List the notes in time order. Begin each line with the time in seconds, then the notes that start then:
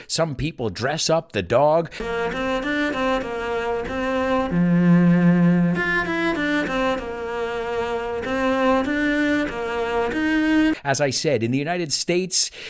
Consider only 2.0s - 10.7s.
2.00 A#3
2.32 C4
2.62 D4
2.93 C4
3.21 A#3
3.88 C4
4.50 F3
5.75 F4
6.05 E4
6.35 D4
6.66 C4
6.98 A#3
8.24 C4
8.85 D4
9.49 A#3
10.12 D#4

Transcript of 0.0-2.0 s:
Some people dress up the dog.